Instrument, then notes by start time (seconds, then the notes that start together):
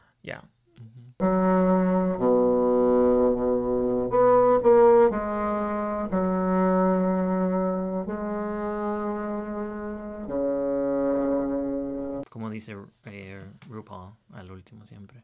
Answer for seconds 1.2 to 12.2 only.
bassoon
1.20 F#3
2.17 B2
4.10 B3
4.62 A#3
5.10 G#3
6.10 F#3
8.06 G#3
10.27 C#3